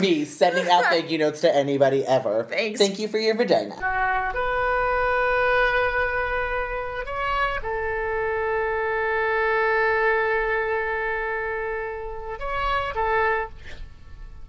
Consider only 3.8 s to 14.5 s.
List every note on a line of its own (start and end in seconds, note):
3.80 4.34 F#4
4.34 7.05 B4
7.05 7.60 C#5
7.62 12.39 A4
12.39 12.94 C#5
12.94 13.49 A4